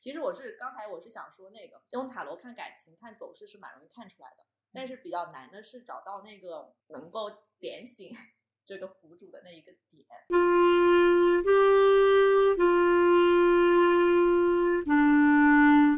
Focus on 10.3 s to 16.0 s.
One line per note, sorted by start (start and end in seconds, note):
10.30 11.43 F4
11.44 12.56 G4
12.56 14.82 F4
14.85 15.97 D4